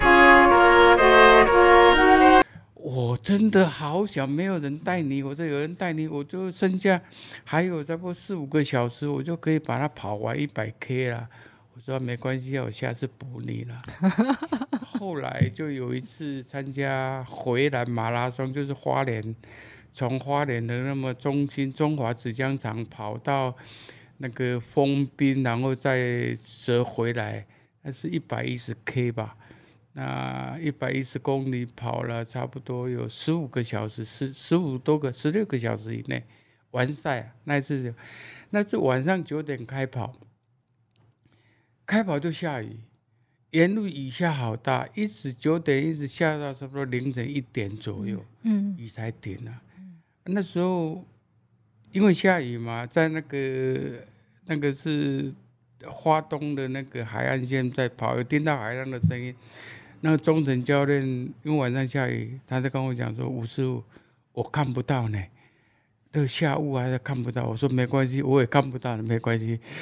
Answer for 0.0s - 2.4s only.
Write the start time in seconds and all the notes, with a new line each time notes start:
0.00 C#4 F4 G#4 C#5
0.50 A#3 A#4
0.96 A3 F#4 C5 D#5
1.45 A#3 F4 A#4 C#5
1.92 D#4 F#4 F#5
2.20 C5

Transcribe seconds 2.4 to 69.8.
我真的好想没有人带你，我说有人带你，我就剩下 还有差不多四五个小时，我就可以把它跑完一百 K 了。我说没关系，我下次补你了。后来就有一次参加回南马拉松，就是花莲，从花莲的那么中心中华纸浆厂跑到那个丰滨，然后再折回来，那是一百一十 K 吧。那一百一十公里跑了差不多有十五个小时，十十五多个，十六个小时以内完赛。那一次，那次晚上九点开跑，开跑就下雨，沿路雨下好大，一直九点一直下到差不多凌晨一点左右，嗯，雨才停了。那时候因为下雨嘛，在那个那个是。花东的那个海岸线在跑，有听到海浪的声音。那个中层教练因为晚上下雨，他在跟我讲说：“吴师傅，我看不到呢，那下雾还是看不到。”我说：“没关系，我也看不到，没关系。”